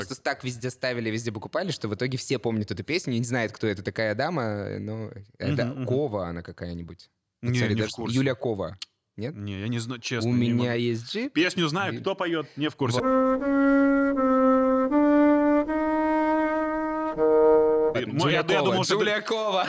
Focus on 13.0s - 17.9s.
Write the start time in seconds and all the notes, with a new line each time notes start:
13.00 C4
13.39 C#4
14.15 C4
14.89 D4
15.66 D#4
17.15 D#3